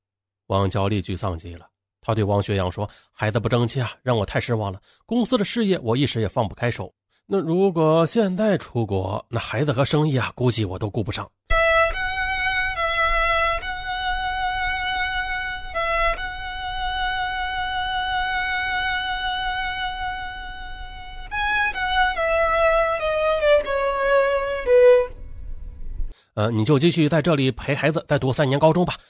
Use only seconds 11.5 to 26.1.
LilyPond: \new Staff \with { instrumentName = "violin" } { \time 4/4 \tempo 4 = 141 e''4 fis''2 e''4~ | e''4 fis''2.~ | fis''2 e''4 fis''4~ | fis''1~ |
fis''1~ | fis''2. gis''4 | fis''4 e''2 dis''4 | d''8 cis''2~ cis''8 b'4 | }